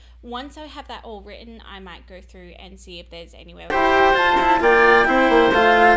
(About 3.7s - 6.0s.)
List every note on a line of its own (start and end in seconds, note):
3.70 4.13 E4
3.70 4.14 G4
3.70 4.60 C5
3.70 4.17 G5
4.13 4.58 F4
4.13 4.36 F4
4.13 4.62 A5
4.40 4.60 E4
4.60 5.06 A#3
4.60 5.05 F4
4.60 5.07 D5
4.60 5.52 G5
5.05 5.29 C4
5.05 5.50 E4
5.05 5.96 C5
5.29 5.51 A#3
5.51 5.96 A3
5.51 5.96 F4
5.51 5.96 F5